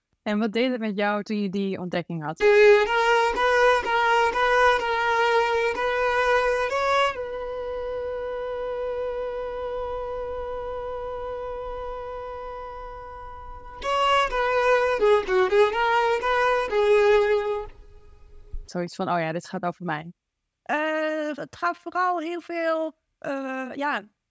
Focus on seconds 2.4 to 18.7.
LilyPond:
\new Staff \with { instrumentName = "violin" } { \time 4/4 \tempo 4 = 126 gis'4 ais'4 b'4 ais'4 | b'4 ais'2 b'4~ | b'4 cis''4 b'2~ | b'1~ |
b'1~ | b'1 | cis''4 b'4. gis'8 fis'8 gis'8 | ais'4 b'4 gis'2 | }